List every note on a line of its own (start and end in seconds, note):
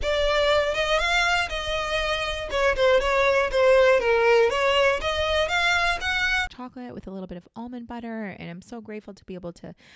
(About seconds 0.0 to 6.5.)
0.02 0.74 D5
0.74 0.98 D#5
0.98 1.48 F5
1.49 2.49 D#5
2.50 2.75 C#5
2.75 3.00 C5
3.00 3.50 C#5
3.51 4.00 C5
4.00 4.50 A#4
4.50 5.00 C#5
5.01 5.48 D#5
5.48 5.98 F5
6.00 6.47 F#5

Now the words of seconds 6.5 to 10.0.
chocolate with a little bit of almond butter. And I'm so grateful to be able to